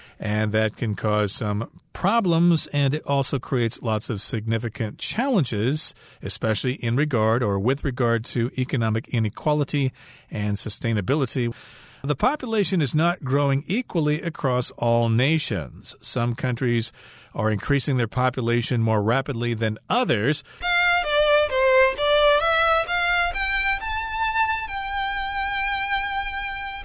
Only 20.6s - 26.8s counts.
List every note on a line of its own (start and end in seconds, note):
20.61 21.03 F5
21.03 21.49 D5
21.49 21.95 C5
21.97 22.40 D5
22.40 22.85 E5
22.87 23.32 F5
23.34 23.79 G5
23.80 24.67 A5
24.67 26.83 G5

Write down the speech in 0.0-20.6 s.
And that can cause some problems and it also creates lots of significant challenges, especially in regard or with regard to economic inequality and sustainability. The population is not growing equally across all nations. Some countries are increasing their population more rapidly than others.